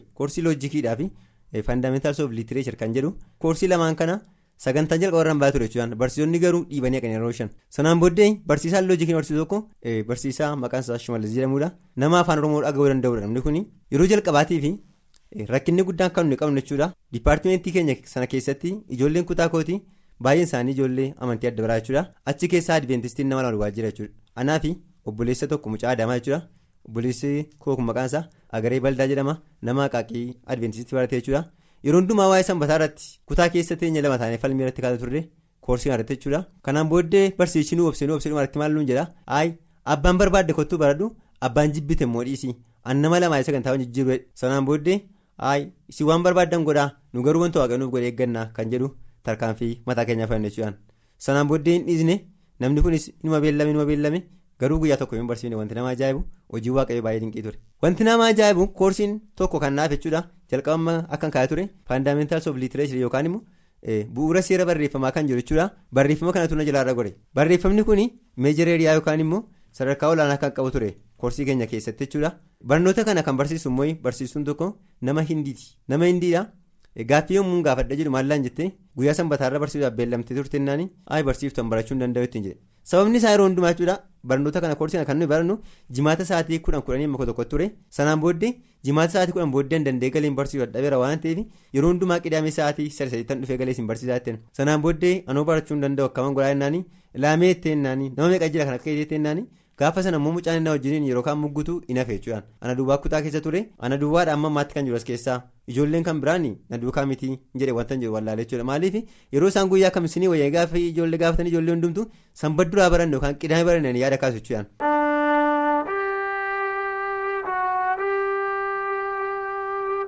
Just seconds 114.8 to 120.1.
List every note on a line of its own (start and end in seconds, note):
114.80 115.85 D4
115.86 117.44 G4
117.45 117.98 F#4
117.98 120.08 G4